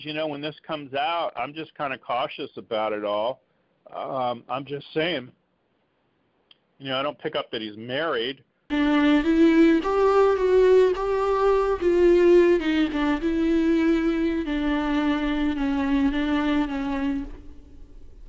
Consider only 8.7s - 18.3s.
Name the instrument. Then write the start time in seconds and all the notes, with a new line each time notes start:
viola
8.70 D4
9.24 E4
9.83 G4
10.36 F#4
10.95 G4
11.80 F4
12.60 D#4
12.92 D4
13.21 E4
14.45 D4
15.56 C#4
16.11 D4
16.68 C#4